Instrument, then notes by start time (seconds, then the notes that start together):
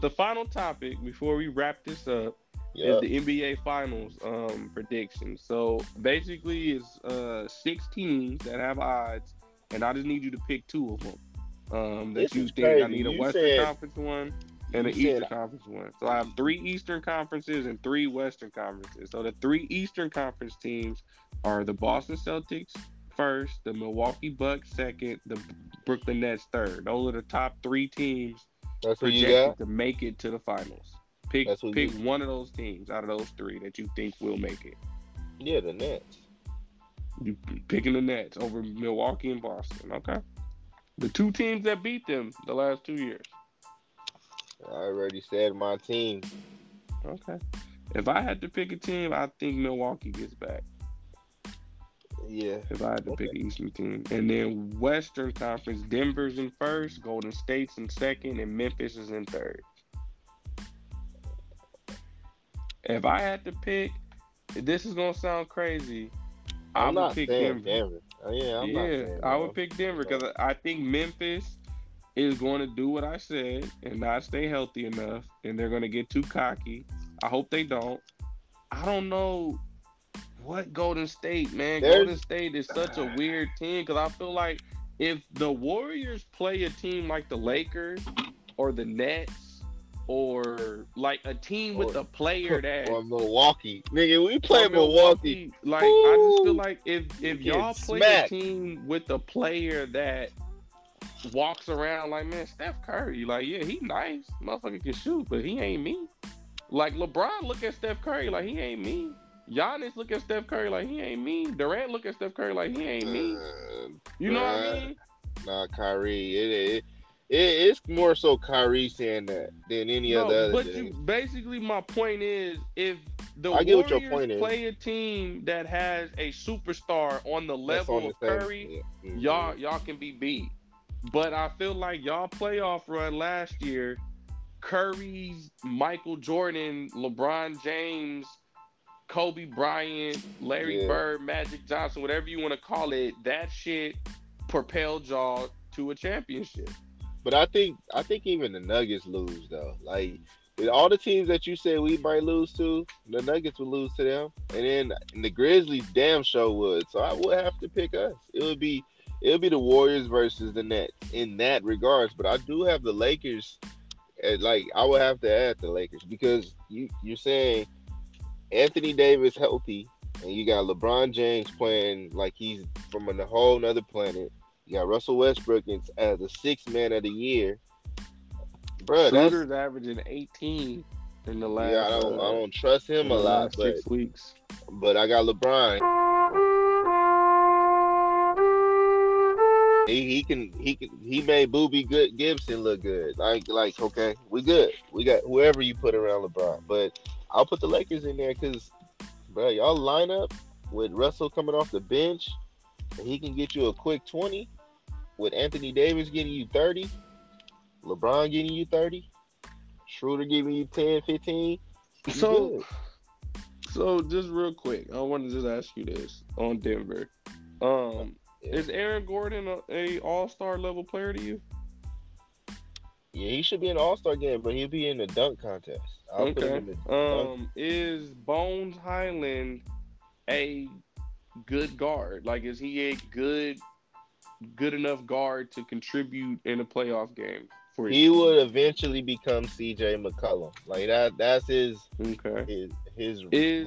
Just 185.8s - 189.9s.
trombone
185.80 F4
186.34 G4
186.84 F4
188.36 G4
189.37 A4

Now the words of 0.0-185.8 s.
the final topic before we wrap this up Yeah. is the NBA Finals um, prediction. So basically, it's uh, six teams that have odds, and I just need you to pick two of them. Um, that This you think I need a You Western said- Conference one and an Eastern Conference one. So I have three Eastern conferences and three Western conferences. So the three Eastern Conference teams are the Boston Celtics first, the Milwaukee Bucks second, the Brooklyn Nets third. Those are the top three teams That's projected to make it to the finals. Pick pick one of those teams out of those three that you think will make it. Yeah, the Nets. You picking the Nets over Milwaukee and Boston. Okay. The two teams that beat them the last two years. I already said my team. Okay. If I had to pick a team, I think Milwaukee gets back. Yeah. If I had to okay. pick an Eastern team, and then Western Conference, Denver's in first, Golden State's in second, and Memphis is in third. If I had to pick, this is gonna sound crazy. I'm I would pick Denver. Denver. Oh, yeah, I'm yeah, I would pick Denver because I think Memphis is going to do what I said and not stay healthy enough, and they're going to get too cocky. I hope they don't. I don't know what Golden State, man. There's... Golden State is such a weird team because I feel like if the Warriors play a team like the Lakers or the Nets or like a team with or, a player that or Milwaukee, nigga, we play Milwaukee. Milwaukee. Like Ooh, I just feel like if if y'all play smacked. a team with a player that walks around like man, Steph Curry, like yeah, he nice, motherfucker can shoot, but he ain't me. Like LeBron look at Steph Curry like he ain't me. Giannis look at Steph Curry like he ain't me. Durant look at Steph Curry like he ain't me. You know what I mean? Nah, Kyrie. It, it, it, it's more so Kyrie saying that than any no, other. But you, basically, my point is, if the I get Warriors what your point play is. a team that has a superstar on the level on the of Curry, yeah. mm-hmm. y'all y'all can be beat. But I feel like y'all playoff run last year, Curry's, Michael Jordan, LeBron James, Kobe Bryant, Larry yeah. Bird, Magic Johnson, whatever you want to call it, that shit propelled y'all to a championship. But I think I think even the Nuggets lose though. Like all the teams that you said we might lose to, the Nuggets would lose to them, and then and the Grizzlies damn show would. So I would have to pick us. It would be it would be the Warriors versus the Nets in that regards. But I do have the Lakers. Eh, like I would have to add the Lakers because you you're saying Anthony Davis healthy, and you got LeBron James playing like he's from a whole nother planet. You got Russell Westbrook as the sixth man of the year. Bro, Schroeder's averaging 18 in the last. Yeah, I don't, uh, I don't trust him a lot. Six but, weeks. But I got LeBron.